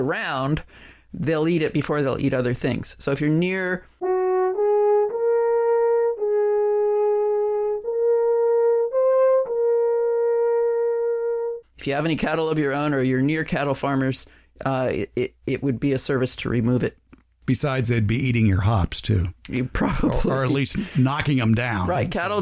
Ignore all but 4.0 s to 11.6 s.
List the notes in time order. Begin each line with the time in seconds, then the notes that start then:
4.01 F#4
4.55 G#4
5.10 A#4
6.17 G#4
7.84 A#4
8.91 C5
9.46 A#4